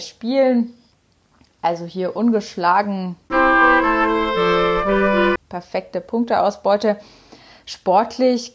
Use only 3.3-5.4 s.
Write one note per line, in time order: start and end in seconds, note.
3.30 3.55 C4
3.30 4.31 E4
3.30 3.82 G4
3.30 4.36 C5
3.59 3.82 B3
3.82 4.33 A3
3.82 4.07 A4
4.07 4.85 C5
4.32 4.84 F3
4.32 4.84 A4
4.32 5.36 D5
4.84 5.35 G3
4.84 5.10 G4
4.84 5.36 B4
5.12 5.36 F4